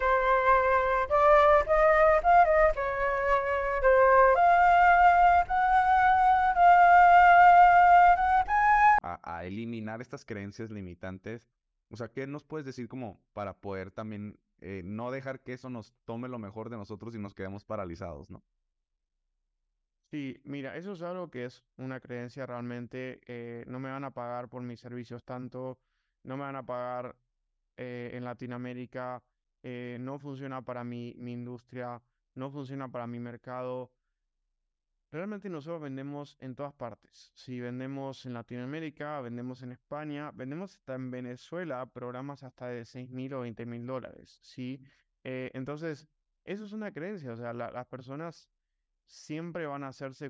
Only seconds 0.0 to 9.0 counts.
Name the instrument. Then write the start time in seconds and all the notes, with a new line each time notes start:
flute
0.00 C5
1.09 D5
1.66 D#5
2.23 F5
2.44 D#5
2.75 C#5
3.82 C5
4.35 F5
5.47 F#5
6.54 F5
8.15 F#5
8.47 G#5